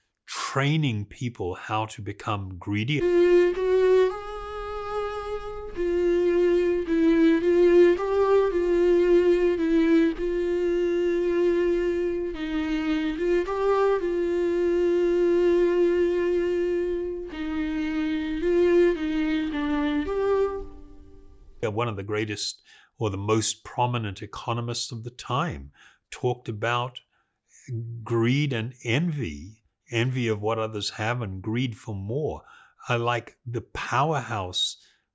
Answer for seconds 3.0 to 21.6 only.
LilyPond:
\new Staff \with { instrumentName = "viola" } { \time 4/4 \tempo 4 = 109 f'4 fis'4 gis'2~ | gis'4 f'2 e'4 | f'4 g'4 f'2 | e'4 f'2.~ |
f'4 dis'4. f'8 g'4 | f'1~ | f'2 dis'2 | f'4 dis'4 d'4 g'4 | }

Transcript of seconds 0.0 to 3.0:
training people how to become greedy.